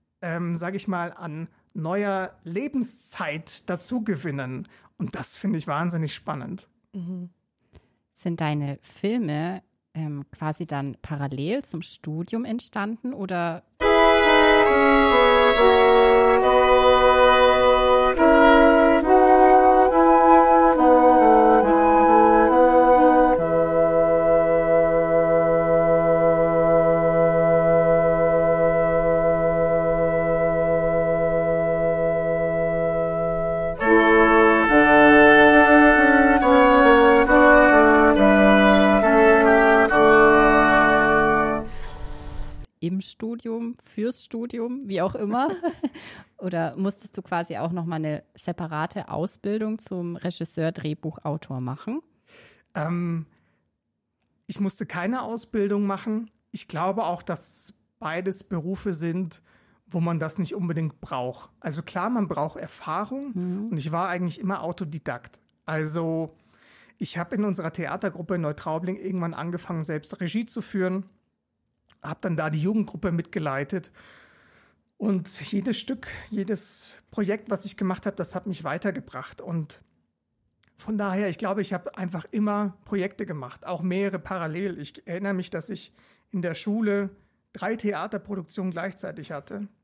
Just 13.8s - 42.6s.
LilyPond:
<<
  \new Staff \with { instrumentName = "flute" } { \time 4/4 \tempo 4 = 69 e''2. dis''4~ | dis''4 e''4 fis''4 gis''4 | fis''4 gis''4 fis''4 e''4~ | e''1~ |
e''1~ | e''2. cis''4 | fis''2. d''4 | e''2 d''2 | }
  \new Staff \with { instrumentName = "oboe" } { \time 4/4 b'4 cis''2 b'4~ | b'4 ais'4 b'2~ | b'1~ | b'1~ |
b'1~ | b'2. a'4~ | a'2 cis''4 fis'4 | b'4 a'8 g'8 fis'2 | }
  \new Staff \with { instrumentName = "saxophone" } { \time 4/4 gis'2 fis'2~ | fis'4 e'4 fis'4 e'4 | dis'4 e'4. dis'8 gis'4~ | gis'1~ |
gis'1~ | gis'2. e'4 | d'2 cis'4 d'4~ | d'4 cis'4 a2 | }
  \new Staff \with { instrumentName = "bassoon" } { \time 4/4 e'8 dis'8 cis'8 b8 ais4 b4~ | b4 cis'4 dis'4 e'4 | b8 a8 gis8 a8 b4 e4~ | e1~ |
e1~ | e2. a4 | d4 d'8 cis'8 b8 ais8 b8 a8 | g4 a4 d2 | }
>>